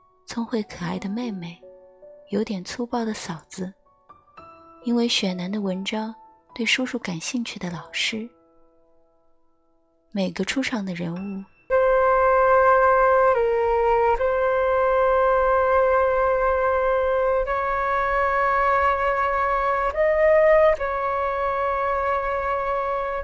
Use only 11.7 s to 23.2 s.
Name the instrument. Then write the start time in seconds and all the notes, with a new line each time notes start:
flute
11.70 C5
13.34 A#4
14.18 C5
17.46 C#5
19.93 D#5
20.78 C#5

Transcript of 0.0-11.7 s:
聪慧可爱的妹妹，有点粗暴的嫂子，因为雪男的文章对叔叔感兴趣的老师。每个出场的人物